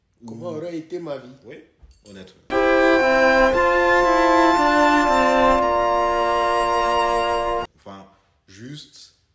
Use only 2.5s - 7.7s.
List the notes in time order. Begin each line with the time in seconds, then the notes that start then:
2.50 E4 G4 C5 G5
3.00 C4 E4
3.53 F4 A5
4.04 E4
4.57 D4 D5
5.08 C4
5.59 A#3 A#5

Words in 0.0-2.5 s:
Comment Ou- aurait été ma vie? Oui, honnêtement.